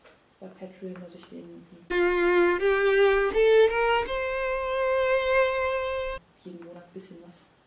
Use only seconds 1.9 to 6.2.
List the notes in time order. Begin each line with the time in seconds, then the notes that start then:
1.90 F4
2.59 G4
3.33 A4
3.69 A#4
4.06 C5